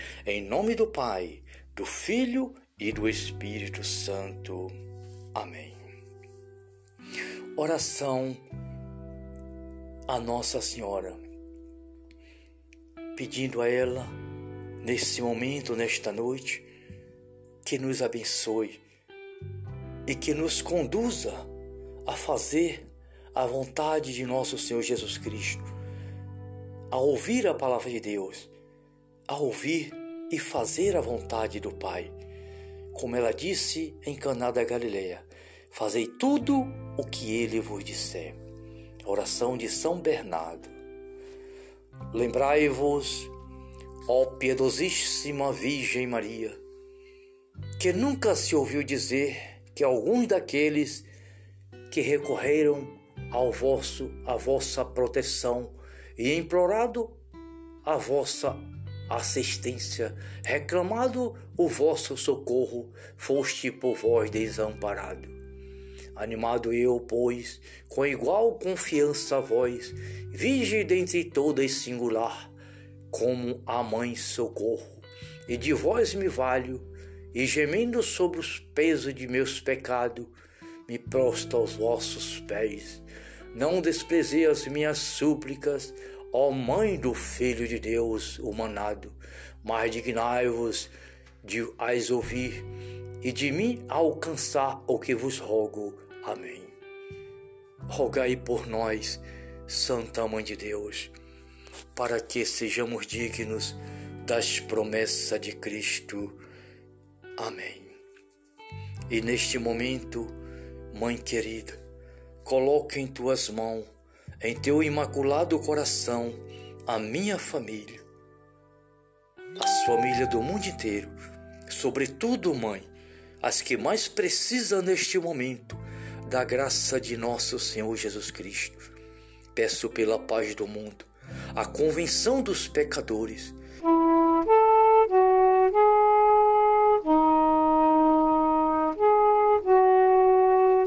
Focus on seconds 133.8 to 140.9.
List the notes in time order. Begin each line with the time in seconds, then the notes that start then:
133.80 E4
134.45 A4
135.06 F#4
135.70 G#4
137.01 D#4
138.95 G#4
139.61 F#4